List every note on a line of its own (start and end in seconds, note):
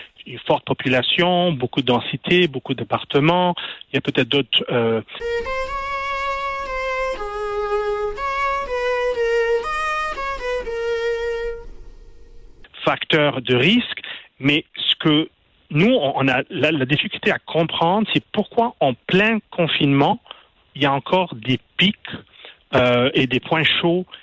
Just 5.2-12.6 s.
5.20 5.45 A#4
5.45 5.67 C5
5.67 6.66 C#5
6.67 7.16 C5
7.16 8.15 G#4
8.16 8.66 C#5
8.66 9.15 B4
9.15 9.63 A#4
9.63 10.13 D#5
10.16 10.39 C#5
10.39 10.64 B4
10.65 11.64 A#4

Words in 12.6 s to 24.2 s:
facteurs de risque, mais ce que nous, on a la, difficulté à comprendre, c'est pourquoi en plein confinement, il y a encore des pics euh, et des points chauds